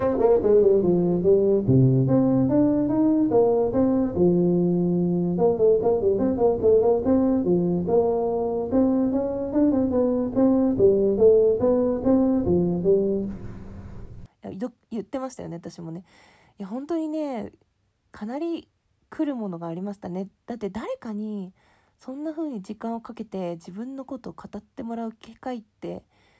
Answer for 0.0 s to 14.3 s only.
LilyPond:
\new Staff \with { instrumentName = "tuba" } { \time 4/4 \tempo 4 = 145 c'8 ais8 gis8 g8 f4 g4 | c4 c'4 d'4 dis'4 | ais4 c'4 f2~ | f4 ais8 a8 ais8 g8 c'8 ais8 |
a8 ais8 c'4 f4 ais4~ | ais4 c'4 cis'4 d'8 c'8 | b4 c'4 g4 a4 | b4 c'4 f4 g4 | }